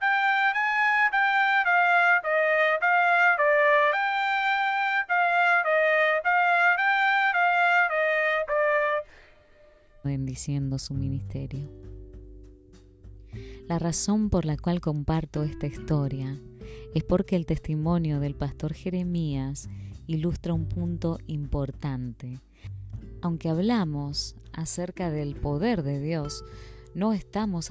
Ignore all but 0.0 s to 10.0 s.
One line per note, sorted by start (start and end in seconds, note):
0.00 0.54 G5
0.54 1.10 G#5
1.11 1.65 G5
1.65 2.21 F5
2.23 2.80 D#5
2.81 3.37 F5
3.37 3.92 D5
3.92 5.06 G5
5.08 5.64 F5
5.64 6.21 D#5
6.24 6.77 F5
6.77 7.33 G5
7.33 7.89 F5
7.89 8.46 D#5
8.48 9.04 D5